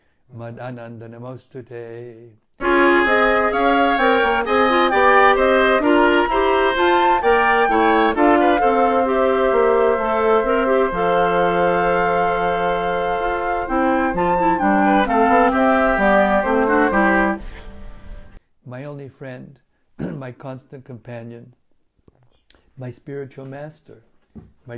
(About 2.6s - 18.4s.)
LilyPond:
<<
  \new Staff \with { instrumentName = "flute" } { \time 4/4 \tempo 4 = 130 cis''4 dis''4 f''4 g''4 | gis''4 g''4 dis''4 ais''4~ | ais''4 a''4 g''2 | f''2 e''2~ |
e''2 f''2~ | f''1 | g''4 a''4 g''4 f''4 | e''4 d''4 c''2 | }
  \new Staff \with { instrumentName = "oboe" } { \time 4/4 gis'2 cis''2 | dis''4 d''4 c''4 ais'4 | c''2 d''4 cis''4 | a'8 b'8 c''2.~ |
c''1~ | c''1~ | c''2~ c''8 b'8 a'4 | g'2~ g'8 fis'8 g'4 | }
  \new Staff \with { instrumentName = "clarinet" } { \time 4/4 f'4 gis'2 ais'4 | gis'8 f'8 g'2 f'4 | g'4 f'4 ais'4 e'4 | f'4 a'4 g'2 |
a'4 ais'8 g'8 a'2~ | a'1 | e'4 f'8 e'8 d'4 c'4~ | c'4 b4 c'8 d'8 e'4 | }
  \new Staff \with { instrumentName = "bassoon" } { \time 4/4 cis'4 c'4 cis'4 c'8 ais8 | c'4 b4 c'4 d'4 | e'4 f'4 ais4 a4 | d'4 c'2 ais4 |
a4 c'4 f2~ | f2. f'4 | c'4 f4 g4 a8 b8 | c'4 g4 a4 g4 | }
>>